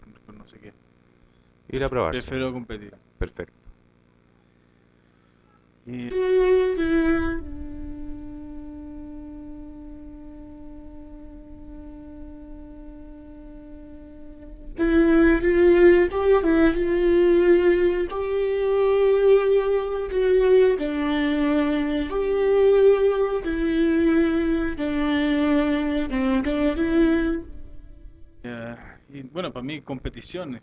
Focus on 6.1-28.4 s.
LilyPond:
\new Staff \with { instrumentName = "viola" } { \time 4/4 \tempo 4 = 90 fis'4 e'4 d'2~ | d'1~ | d'1~ | d'4 e'4 f'4 g'8 e'8 |
f'2 g'2~ | g'4 fis'4 d'2 | g'2 e'2 | d'2 c'8 d'8 e'4 | }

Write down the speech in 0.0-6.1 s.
por no sé qué. Ir a. Prefiero competir. Perfecto. Y,